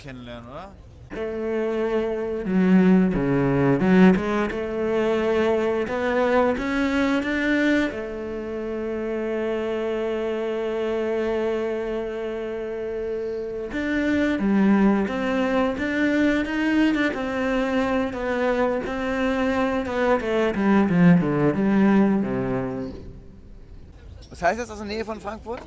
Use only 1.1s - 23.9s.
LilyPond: \new Staff \with { instrumentName = "cello" } { \time 4/4 \tempo 4 = 88 a2 fis4 cis4 | fis8 gis8 a2 b4 | cis'4 d'4 a2~ | a1~ |
a2~ a8 d'4 g8~ | g8 c'4 d'4 dis'8. d'16 c'8~ | c'4 b4 c'4. b8 | a8 g8 f8 d8 g4 c4 | }